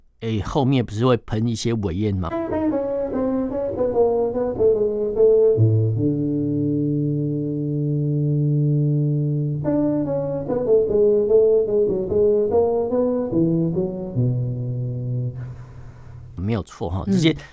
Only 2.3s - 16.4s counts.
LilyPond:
\new Staff \with { instrumentName = "tuba" } { \time 4/4 \tempo 4 = 147 e'8 dis'8 cis'4 c'4 cis'8 b8 | ais4 b8 a8 gis4 a4 | a,4 d2.~ | d1~ |
d2 d'4 cis'4 | b8 a8 gis4 a4 gis8 fis8 | gis4 ais4 b4 e4 | fis4 b,2. | }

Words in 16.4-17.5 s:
没有错哈，这些